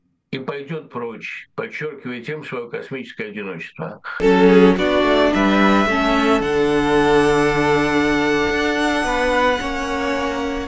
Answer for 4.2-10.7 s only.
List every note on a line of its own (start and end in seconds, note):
4.20 4.76 F#3
4.20 4.77 C#4
4.20 4.75 A4
4.20 4.46 A4
4.46 4.74 G#4
4.77 5.02 B3
4.77 5.88 D4
4.77 5.32 F#4
4.77 5.33 D5
5.02 5.30 A3
5.33 5.85 G3
5.33 5.88 B4
5.33 6.41 E5
5.85 6.40 A3
5.85 6.42 C#4
5.85 9.05 A4
6.40 8.47 D3
6.40 9.58 D4
6.40 10.67 F#5
8.49 9.03 D4
9.03 9.58 B3
9.03 9.60 B4
9.59 10.67 A#3
9.59 10.67 C#4
9.59 10.67 C#5